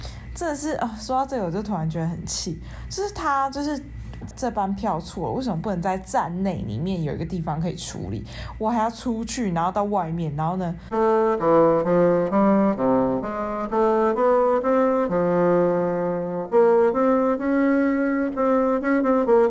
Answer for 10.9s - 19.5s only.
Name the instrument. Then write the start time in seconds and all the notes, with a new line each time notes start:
bassoon
10.91 A3
11.39 E3
11.83 F3
12.30 G3
12.76 C3
13.21 G#3
13.70 A3
14.14 B3
14.62 C4
15.08 F3
16.50 A#3
16.92 C4
17.38 C#4
18.35 C4
18.81 C#4
19.02 C4
19.26 A#3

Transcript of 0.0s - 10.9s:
真的是啊，说到这个我就突然觉得很气，就是他就是。这班票错了，为什么不能在站内里面。有一个地方可以处理？我还要出去，然后到外面，然后呢，